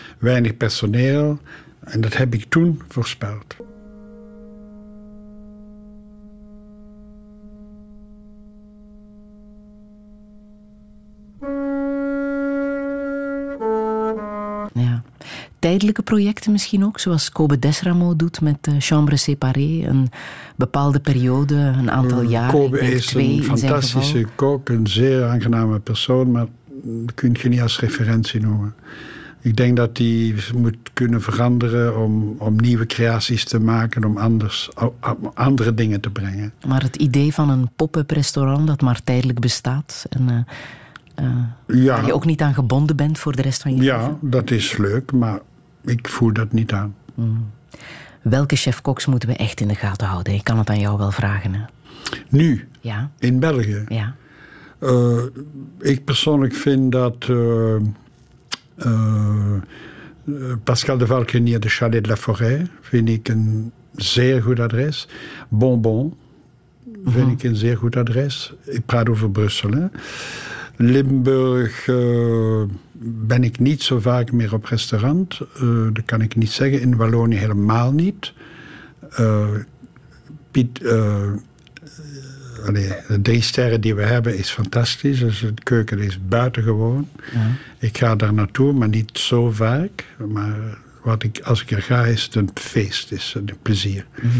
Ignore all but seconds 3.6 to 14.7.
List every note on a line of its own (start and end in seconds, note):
3.60 11.38 G#3
11.40 13.58 C#4
13.58 14.14 A3
14.15 14.69 G#3